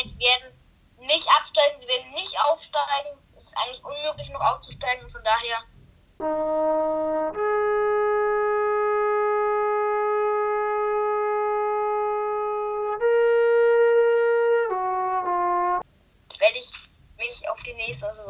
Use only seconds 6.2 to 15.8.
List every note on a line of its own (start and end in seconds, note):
6.20 7.33 D#4
7.33 12.99 G#4
12.99 14.69 A#4
14.69 15.24 F#4
15.24 15.81 F4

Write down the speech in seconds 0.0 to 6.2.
Die werden nicht absteigen, sie werden nicht aufsteigen. Es ist eigentlich unmöglich noch aufzusteigen und von daher